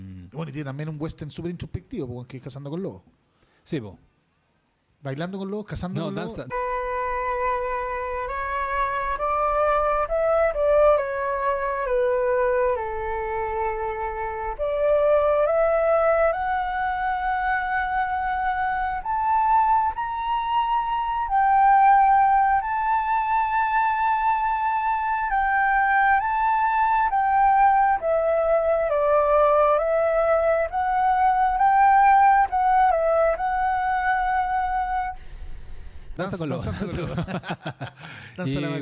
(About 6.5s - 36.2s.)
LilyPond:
\new Staff \with { instrumentName = "flute" } { \time 4/4 \tempo 4 = 67 b'2 cis''4 d''4 | e''8 d''8 cis''4 b'4 a'4~ | a'4 d''4 e''4 fis''4~ | fis''2 a''4 ais''4~ |
ais''8 g''4. a''2~ | a''4 g''4 a''4 g''4 | e''4 d''4 e''4 fis''4 | g''4 fis''8 e''8 fis''2 | }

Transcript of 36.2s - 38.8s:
danza con lobos. danzando con lobos. danza y la.